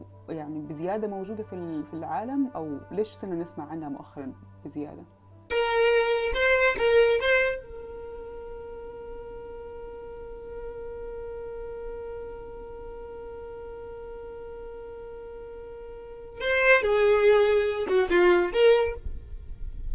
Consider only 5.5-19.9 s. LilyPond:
\new Staff \with { instrumentName = "violin" } { \time 4/4 \tempo 4 = 143 ais'2 c''4 ais'4 | c''4 ais'2.~ | ais'1~ | ais'1~ |
ais'1~ | ais'1~ | ais'2 c''4 gis'4~ | gis'4. fis'8 f'4 ais'4 | }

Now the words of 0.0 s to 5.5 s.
يعني بزيادة موجودة في في العالم أو ليش صرنا نسمع عنها مؤخرا بزيادة؟